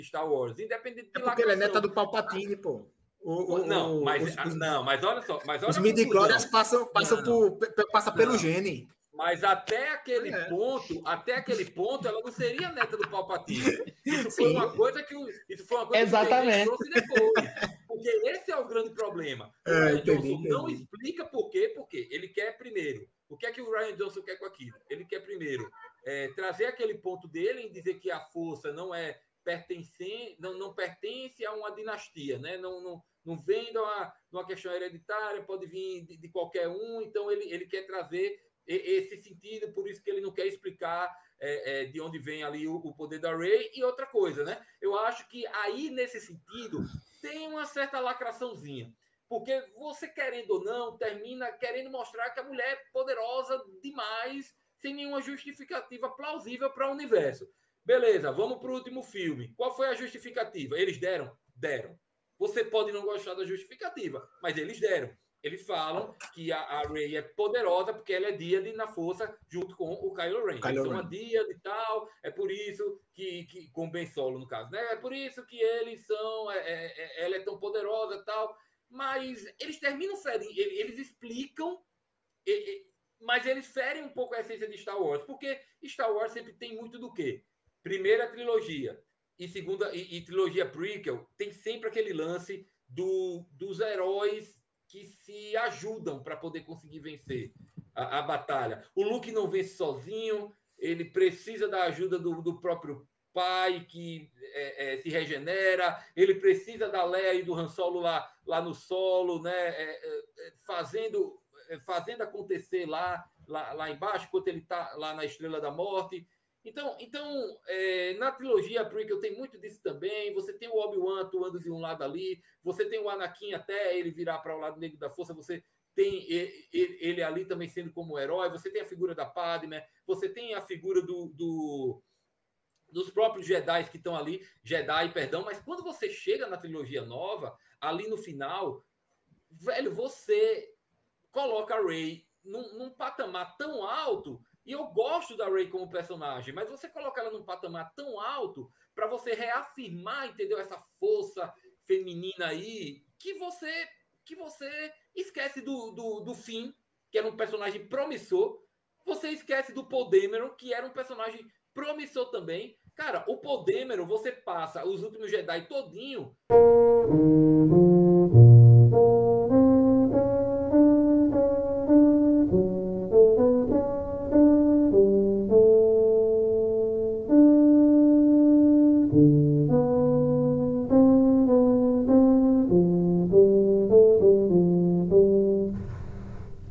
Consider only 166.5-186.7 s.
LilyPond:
\new Staff \with { instrumentName = "tuba" } { \time 4/4 \tempo 4 = 100 ais4 dis4 f4 ais,4 | ais4 c'4 cis'4 d'4 | cis'4 d'4 fis4 a8 b8 | cis'4 d'4 g4 a4~ |
a2 d'2~ | d'4 d4 b2 | c'4 b4 c'4 f4 | g4 a8 g8 f4 g4 | }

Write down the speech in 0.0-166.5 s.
Star Wars, independente de é porque ele é neta do Palpatine, pô. O, o, não, mas, os, não, mas olha só. Mas olha os midi-glórias passam, passam não, por, passa pelo gene. Mas até aquele é. ponto, até aquele ponto, ela não seria neta do Palpatine. Isso foi Sim. uma coisa que isso foi uma coisa Exatamente. que trouxe depois. Porque esse é o grande problema. O é, Ryan entendi, Johnson entendi. não explica por quê, porque ele quer primeiro. O que é que o Ryan Johnson quer com aquilo? Ele quer primeiro é, trazer aquele ponto dele em dizer que a força não é pertencente, não, não pertence a uma dinastia, né? Não, não, não vem de uma, de uma questão hereditária, pode vir de, de qualquer um, então ele, ele quer trazer esse sentido, por isso que ele não quer explicar é, é, de onde vem ali o, o, poder da Ray. E outra coisa, né? Eu acho que aí, nesse sentido, tem uma certa lacraçãozinha. Porque você, querendo ou não, termina querendo mostrar que a mulher é poderosa demais, sem nenhuma justificativa plausível para o universo. Beleza, vamos para o último filme. Qual foi a justificativa? Eles deram? Deram. Você pode não gostar da justificativa, mas eles deram. Eles falam que a, a Rey é poderosa porque ela é Díade na força junto com o Kylo Ren. Kylo eles são uma Díade e tal, é por isso que, que com Ben Solo no caso, né? É por isso que eles são, é, é, é ela é tão poderosa e tal. Mas eles terminam ferindo, eles explicam, mas eles ferem um pouco a essência de Star Wars, porque Star Wars sempre tem muito do quê? Primeira trilogia e segunda e, e trilogia prequel tem sempre aquele lance do, dos heróis que se ajudam para poder conseguir vencer a, a, batalha. O Luke não vence sozinho, ele precisa da ajuda do, do próprio pai que é, é, se regenera, ele precisa da Leia e do Han Solo lá, lá no solo, né, é, é, fazendo, é, fazendo acontecer lá, lá, lá embaixo, enquanto ele está lá na Estrela da Morte. Então, então é, na trilogia prequel tem muito disso também. Você tem o Obi-Wan atuando de um lado ali, você tem o Anakin até ele virar para o lado negro da força, você tem ele, ele, ali também sendo como herói, você tem a figura da Padme, você tem a figura do, do dos próprios Jedi que estão ali, Jedi, perdão, mas quando você chega na trilogia nova, ali no final, velho, você coloca a Rey num, num patamar tão alto e eu gosto da Ray como personagem, mas você coloca ela num patamar tão alto para você reafirmar, entendeu? Essa força feminina aí, que você que você esquece do, do, do Finn, que era um personagem promissor. Você esquece do Podêmero, que era um personagem promissor também. Cara, o Podêmero, você passa os últimos Jedi todinho